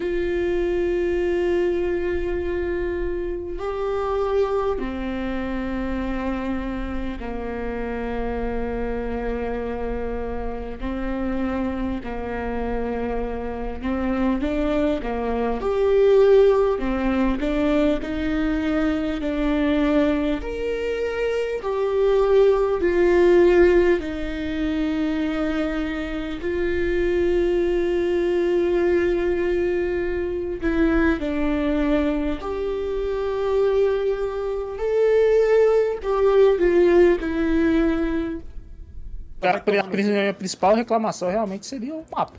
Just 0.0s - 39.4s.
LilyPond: \new Staff \with { instrumentName = "viola" } { \time 4/4 \tempo 4 = 50 f'2. g'4 | c'2 ais2~ | ais4 c'4 ais4. c'8 | d'8 ais8 g'4 c'8 d'8 dis'4 |
d'4 ais'4 g'4 f'4 | dis'2 f'2~ | f'4. e'8 d'4 g'4~ | g'4 a'4 g'8 f'8 e'4 | }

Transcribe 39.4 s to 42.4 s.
que a, vai tomar a no a principal reclamação realmente seria o mapa.